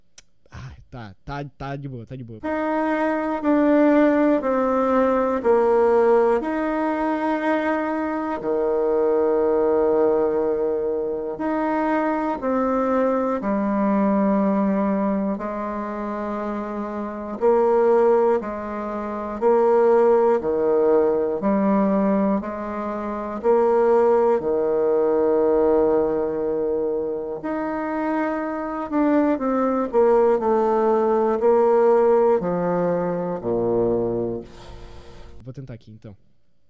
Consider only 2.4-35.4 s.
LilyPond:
\new Staff \with { instrumentName = "bassoon" } { \time 4/4 \tempo 4 = 60 dis'4 d'4 c'4 ais4 | dis'2 dis2~ | dis4 dis'4 c'4 g4~ | g4 gis2 ais4 |
gis4 ais4 dis4 g4 | gis4 ais4 dis2~ | dis4 dis'4. d'8 c'8 ais8 | a4 ais4 f4 ais,4 | }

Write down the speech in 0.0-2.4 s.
Ah, tá, tá, tá de boa, tá de boa.